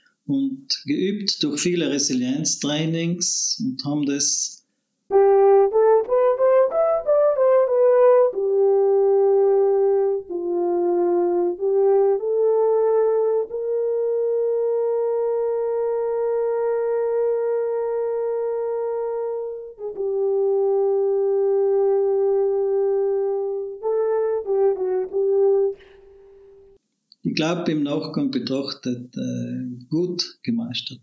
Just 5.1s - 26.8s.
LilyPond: \new Staff \with { instrumentName = "horn" } { \time 4/4 \tempo 4 = 93 g'4 a'8 b'8 c''8 e''8 d''8 c''8 | b'4 g'2. | f'2 g'4 a'4~ | a'4 ais'2.~ |
ais'1~ | ais'2~ ais'8. gis'16 g'4~ | g'1~ | g'4 a'4 g'8 fis'8 g'4 | }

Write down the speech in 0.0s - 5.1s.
und geübt durch viele Resilienztrainings und haben das,